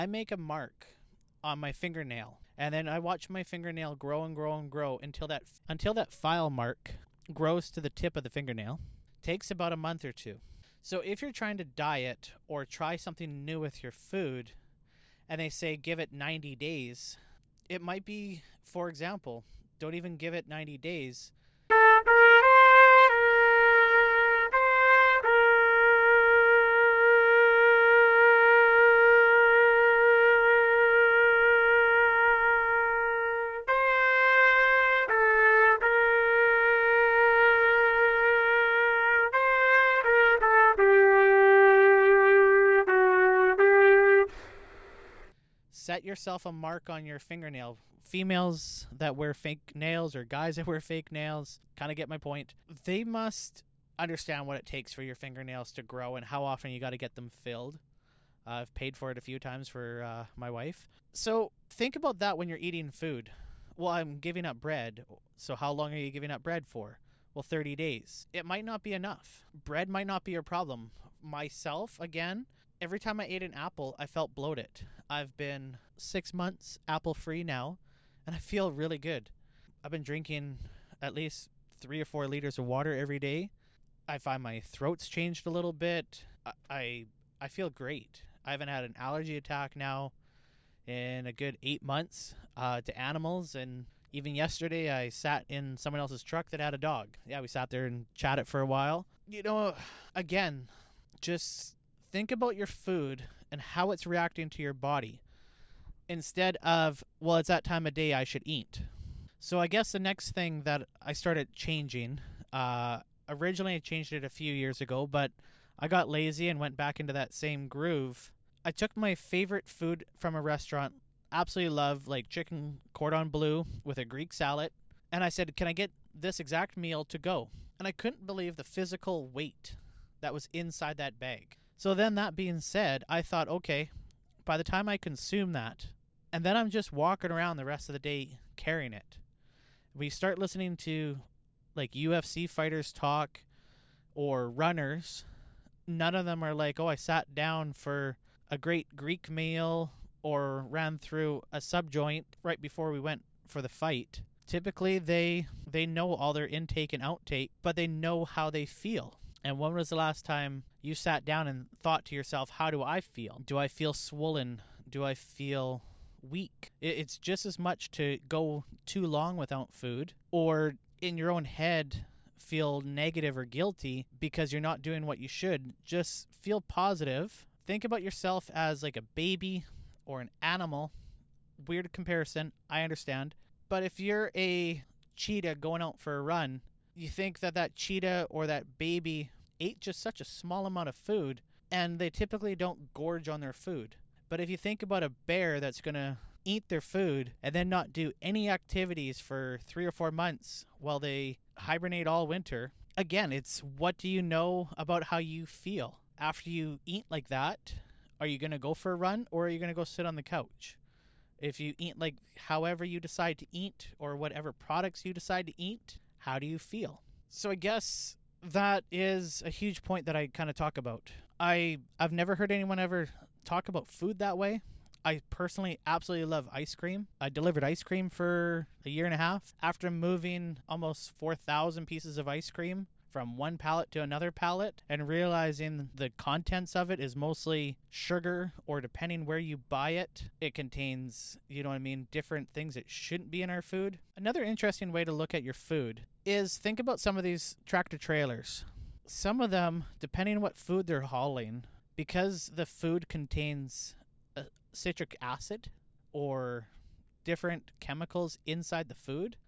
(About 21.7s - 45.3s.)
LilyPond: \new Staff \with { instrumentName = "trumpet" } { \time 4/4 \tempo 4 = 85 a'8 ais'8 c''4 ais'2 | c''4 ais'2.~ | ais'1~ | ais'1~ |
ais'4 c''2 a'4 | ais'1~ | ais'4 c''4 ais'8 a'8 g'4~ | g'2 fis'4 g'4 | }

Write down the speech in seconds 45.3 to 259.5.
Set yourself a mark on your fingernail. Females that wear fake nails or guys that wear fake nails, kind of get my point. They must understand what it takes for your fingernails to grow and how often you got to get them filled. Uh, I've paid for it a few times for uh, my wife. So think about that when you're eating food. Well, I'm giving up bread. So how long are you giving up bread for? Well, 30 days. It might not be enough. Bread might not be your problem. Myself, again, every time I ate an apple, I felt bloated. I've been six months apple free now, and I feel really good. I've been drinking at least three or four liters of water every day. I find my throat's changed a little bit. I, I, I feel great. I haven't had an allergy attack now in a good eight months uh, to animals, and even yesterday, I sat in someone else's truck that had a dog. Yeah, we sat there and chatted for a while. You know, again, just think about your food and how it's reacting to your body instead of, well, it's that time of day I should eat. So I guess the next thing that I started changing, uh, originally I changed it a few years ago, but I got lazy and went back into that same groove. I took my favorite food from a restaurant absolutely love like chicken cordon bleu with a Greek salad. And I said, Can I get this exact meal to go? And I couldn't believe the physical weight that was inside that bag. So then, that being said, I thought, okay, by the time I consume that, and then I'm just walking around the rest of the day carrying it. We start listening to like UFC fighters talk or runners. None of them are like, oh, I sat down for a great Greek meal or ran through a subjoint right before we went for the fight. Typically they they know all their intake and outtake but they know how they feel. And when was the last time you sat down and thought to yourself how do i feel? Do i feel swollen? Do i feel weak? It's just as much to go too long without food or in your own head feel negative or guilty because you're not doing what you should. Just feel positive. Think about yourself as like a baby or an animal, weird comparison, I understand. But if you're a cheetah going out for a run, you think that that cheetah or that baby ate just such a small amount of food and they typically don't gorge on their food. But if you think about a bear that's going to eat their food and then not do any activities for three or four months while they hibernate all winter, again, it's what do you know about how you feel? After you eat like that, are you going to go for a run or are you going to go sit on the couch? If you eat like however you decide to eat or whatever products you decide to eat, how do you feel? So I guess that is a huge point that I kind of talk about. I I've never heard anyone ever talk about food that way. I personally absolutely love ice cream. I delivered ice cream for a year and a half. After moving almost 4,000 pieces of ice cream from one pallet to another pallet and realizing the contents of it is mostly sugar or depending where you buy it it contains you know what i mean different things that shouldn't be in our food. Another interesting way to look at your food is think about some of these tractor trailers. Some of them depending on what food they're hauling because the food contains uh, citric acid or different chemicals inside the food